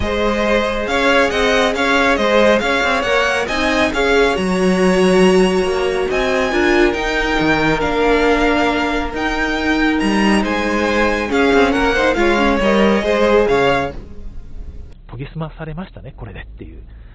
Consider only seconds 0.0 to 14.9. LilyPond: <<
  \new Staff \with { instrumentName = "violin" } { \time 4/4 \tempo 4 = 138 dis''2 f''4 fis''4 | f''4 dis''4 f''4 fis''4 | gis''4 f''4 ais''2~ | ais''2 gis''2 |
g''2 f''2~ | f''4 g''2 ais''4 | gis''2 f''4 fis''4 | f''4 dis''2 f''4 | }
  \new Staff \with { instrumentName = "violin" } { \time 4/4 c''2 cis''4 dis''4 | cis''4 c''4 cis''2 | dis''4 cis''2.~ | cis''2 dis''4 ais'4~ |
ais'1~ | ais'1 | c''2 gis'4 ais'8 c''8 | cis''2 c''4 cis''4 | }
  \new Staff \with { instrumentName = "viola" } { \time 4/4 gis'1~ | gis'2. ais'4 | dis'4 gis'4 fis'2~ | fis'2. f'4 |
dis'2 d'2~ | d'4 dis'2.~ | dis'2 cis'4. dis'8 | f'8 cis'8 ais'4 gis'2 | }
  \new Staff \with { instrumentName = "cello" } { \time 4/4 gis2 cis'4 c'4 | cis'4 gis4 cis'8 c'8 ais4 | c'4 cis'4 fis2~ | fis4 ais4 c'4 d'4 |
dis'4 dis4 ais2~ | ais4 dis'2 g4 | gis2 cis'8 c'8 ais4 | gis4 g4 gis4 cis4 | }
>>